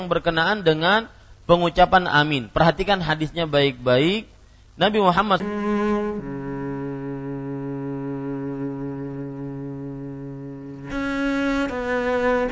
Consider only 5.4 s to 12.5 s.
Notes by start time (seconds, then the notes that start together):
5.40 G#3
6.19 C#3
10.90 C#4
11.69 B3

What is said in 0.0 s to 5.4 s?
berkenaan dengan pengucapan amin. Perhatikan hadisnya baik-baik. Nabi Muhammad